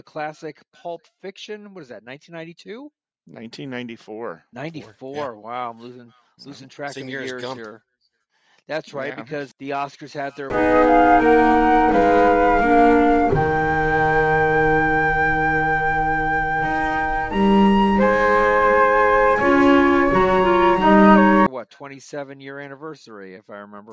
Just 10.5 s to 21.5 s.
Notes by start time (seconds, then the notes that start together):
10.50 B3 D#4 G#4 D#5
10.86 F5
11.19 A#3 A#4 F#5
11.92 G#3 B4 F5
12.60 A#3 D4 A#4
13.31 D#3 D#4 G5
16.62 D#4
17.30 G3 A#5
17.98 G#3 C5 G#5
19.39 C#4 F4 C#5
20.11 F#3 F#4 A#5
20.42 F4
20.78 G3 D#4 D#5
21.16 C#5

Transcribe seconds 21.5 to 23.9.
what 27 year anniversary, if I remember